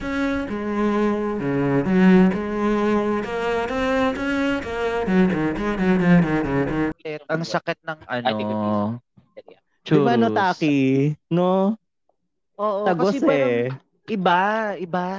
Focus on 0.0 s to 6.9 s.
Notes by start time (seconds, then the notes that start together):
0.00 C#4
0.49 G#3
1.40 C#3
1.84 F#3
2.33 G#3
3.23 A#3
3.68 C4
4.16 C#4
4.62 A#3
5.06 F#3
5.33 D#3
5.57 G#3
5.78 F#3
5.99 F3
6.22 D#3
6.44 C#3
6.69 D#3